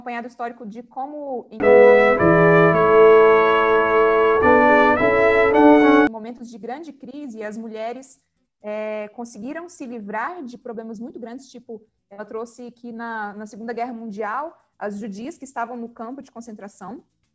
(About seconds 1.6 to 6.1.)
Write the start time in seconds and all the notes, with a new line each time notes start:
1.60 G#3 B3 B4 E5
2.16 E3 E4 G#4 D5
2.72 A3 A4 C#5
4.41 B3 D4 D5
4.66 G#4
4.96 C#4 E4 A4 E5
5.51 D4 F#5
5.82 C#4